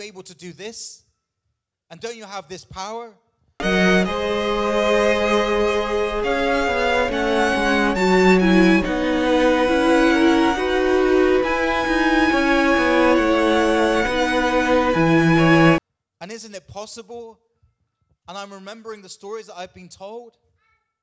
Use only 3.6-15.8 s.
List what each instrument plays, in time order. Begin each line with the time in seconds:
3.60 cello F#3, viola A#4, violin D#5 F#5
4.04 cello G#3, viola G#4, violin C5 D#5
6.23 cello C#4, violin C#5 F5
6.67 cello B3
7.08 cello A3, viola C#4, violin F#5
7.55 cello G#3
7.95 cello F#3, viola F#4, violin A5
8.39 viola E4, violin G#5
8.82 cello B3, viola D#4, violin F#5
9.26 violin B4
9.67 cello C#4, viola E4
10.13 violin A#4
10.55 cello D#4, viola F#4, violin B4
11.43 cello E4, viola E4, violin G#5
11.86 cello D#4
12.31 cello C#4, violin C#5
12.77 cello B3
13.15 cello A3, violin F#5
14.05 cello B3, viola D#4, violin B4
14.92 cello E3, viola E4, violin G#5
15.38 violin C#5